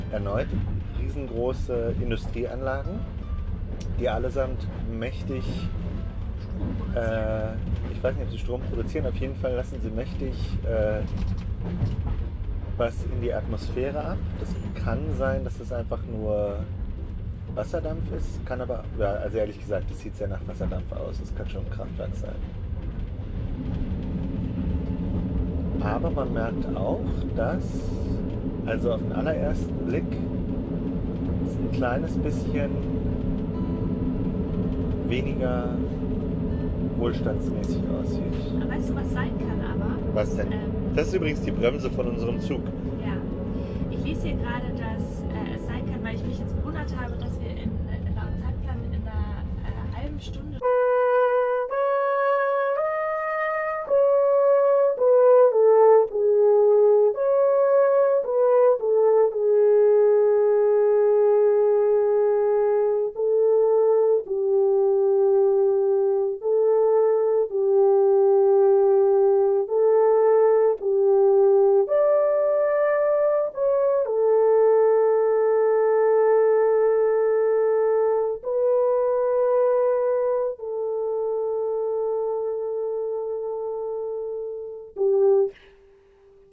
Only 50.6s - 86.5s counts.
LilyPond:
\new Staff \with { instrumentName = "horn" } { \time 4/4 \tempo 4 = 55 b'4 cis''4 dis''4 cis''4 | b'8 a'8 gis'4 cis''4 b'8 a'8 | gis'2.~ gis'8 a'8~ | a'8 g'2 a'4 g'8~ |
g'4. a'4 g'4 d''8~ | d''4 cis''8 a'2~ a'8~ | a'4. b'2 a'8~ | a'2.~ a'8 g'8 | }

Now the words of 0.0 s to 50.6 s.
erneut riesengroße Industrieanlagen, die allesamt mächtig äh, ich weiß nicht, ob sie Strom produzieren, auf jeden Fall lassen sie mächtig äh, was in die Atmosphäre ab. Das kann sein, dass es einfach nur Wasserdampf ist, kann aber, ja, also ehrlich gesagt, das sieht sehr nach Wasserdampf aus. Das kann schon ein Kraftwerk sein. Aber man merkt auch, dass, also auf den allerersten Blick, ein kleines bisschen weniger wohlstandsmäßig aussieht. Weißt du, was sein kann aber? Was denn? Ähm, Das ist übrigens die Bremse von unserem Zug. Ja, ich lese hier gerade, dass äh, es sein kann, weil ich mich jetzt gewundert habe, dass wir in, in laut Zeitplan in einer äh, halben Stunde